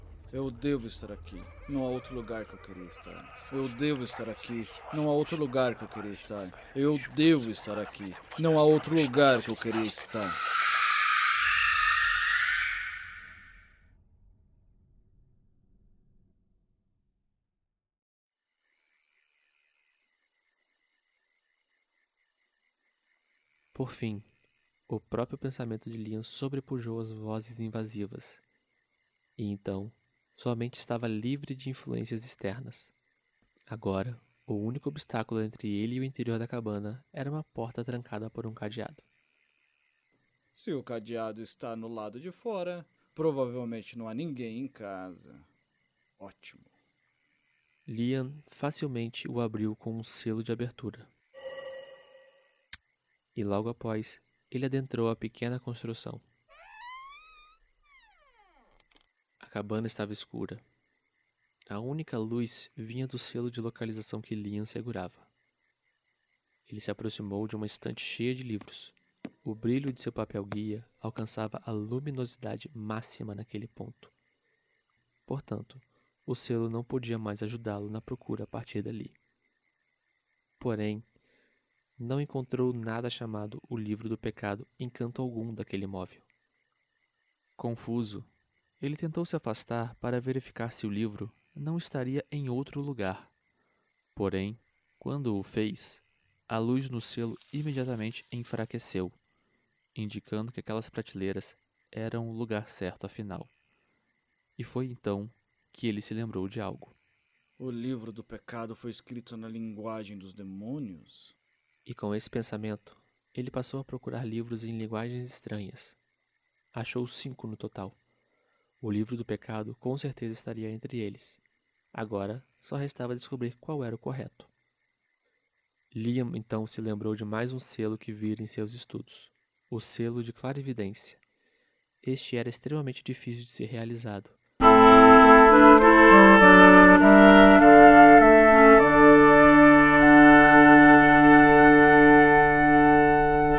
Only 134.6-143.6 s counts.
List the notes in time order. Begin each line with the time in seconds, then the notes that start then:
134.60 A2 C4 E4 A4
135.22 A3
135.50 D4 B4
135.78 E4 A4 C5
136.10 G3
136.39 F#3 D4 D5
136.99 G3 A#4 E5
137.60 D3 A4 F5
138.20 A3 E5
138.51 C#4
138.78 D3 D4 D5
139.99 F#5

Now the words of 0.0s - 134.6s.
Eu devo estar aqui. Não há outro lugar que eu queria estar. Eu devo estar aqui. Não há outro lugar que eu queria estar. Eu devo estar aqui. Não há outro lugar que eu queria estar. Por fim, o próprio pensamento de Liam sobrepujou as vozes invasivas. E então, sua mente estava livre de influências externas. Agora, o único obstáculo entre ele e o interior da cabana era uma porta trancada por um cadeado. Se o cadeado está no lado de fora, provavelmente não há ninguém em casa. Ótimo. Liam facilmente o abriu com um selo de abertura e logo após ele adentrou a pequena construção. A cabana estava escura. A única luz vinha do selo de localização que Liam segurava. Ele se aproximou de uma estante cheia de livros. O brilho de seu papel guia alcançava a luminosidade máxima naquele ponto. Portanto, o selo não podia mais ajudá-lo na procura a partir dali. Porém, não encontrou nada chamado o livro do pecado em canto algum daquele móvel. Confuso, ele tentou se afastar para verificar se o livro não estaria em outro lugar. Porém, quando o fez, a luz no selo imediatamente enfraqueceu, indicando que aquelas prateleiras eram o lugar certo afinal. E foi então que ele se lembrou de algo. O livro do pecado foi escrito na linguagem dos demônios? E com esse pensamento, ele passou a procurar livros em linguagens estranhas. Achou cinco no total. O livro do pecado com certeza estaria entre eles. Agora só restava descobrir qual era o correto. Liam então se lembrou de mais um selo que vira em seus estudos: o selo de clarividência. Este era extremamente difícil de ser realizado,